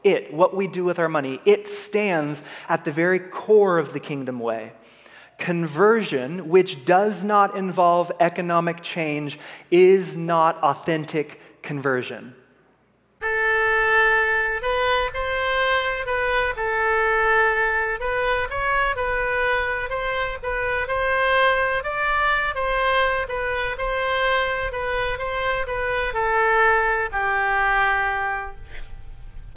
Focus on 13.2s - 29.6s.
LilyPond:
\new Staff \with { instrumentName = "oboe" } { \time 4/4 \tempo 4 = 125 a'2. b'4 | c''2 b'4 a'4~ | a'2 b'4 cis''4 | b'2 c''4 b'4 |
c''2 d''4. c''8~ | c''4 b'4 c''2 | b'4 c''4 b'4 a'4~ | a'4 g'2. | }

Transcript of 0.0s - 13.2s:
It, what we do with our money, it stands at the very core of the kingdom way. Conversion, which does not involve economic change, is not authentic conversion.